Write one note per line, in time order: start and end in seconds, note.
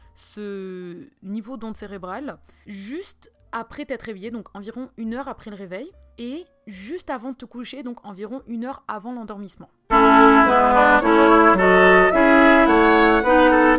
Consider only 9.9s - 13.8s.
9.90 10.44 A3
9.90 10.46 C#4
9.90 10.74 E4
9.90 10.44 A4
10.45 11.01 G#3
10.45 11.01 B3
10.45 11.00 B4
10.74 11.02 D4
11.00 11.53 A3
11.00 11.29 C#4
11.00 11.57 E4
11.00 11.55 C#5
11.29 11.57 E4
11.53 12.08 F#3
11.53 12.11 F#4
11.53 12.12 A4
11.59 12.10 D#5
12.10 12.66 C#4
12.10 13.22 E4
12.10 12.67 G#4
12.10 12.66 E5
12.66 13.22 A3
12.66 13.23 C#5
12.66 13.77 F#5
13.22 13.78 B3
13.22 13.78 D#4
13.22 13.50 B4
13.50 13.78 A4